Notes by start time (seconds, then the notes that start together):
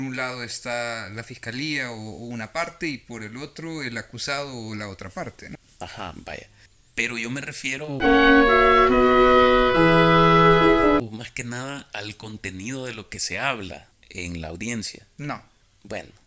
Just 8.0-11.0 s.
8.00 A#3 C#4 C#5 F#5
8.47 F#4 E5
8.88 B3 B4 D#5
9.72 E3 G#4 E5
10.60 E4
10.82 D4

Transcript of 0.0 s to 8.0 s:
un lado está la fiscalía o, o una parte y por el otro el acusado o la otra parte. ¿no? Ajá, vaya. Pero yo me refiero